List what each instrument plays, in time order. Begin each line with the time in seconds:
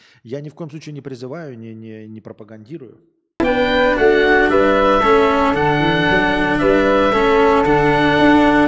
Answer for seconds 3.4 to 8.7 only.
3.40 tuba B3, cello D4, flute B4, oboe G5
3.97 tuba A3, flute F#4, oboe F#5
4.49 tuba G3, flute B4, oboe E5
5.00 tuba A3, cello C#4, flute A4
5.53 tuba D3, cello D4, oboe F#5
5.79 tuba E3
6.09 tuba F#3
6.58 tuba G3, flute B4, oboe E5
7.12 tuba A3, cello C#4, flute A4
7.64 tuba D3, cello D4, oboe F#5
8.18 tuba D4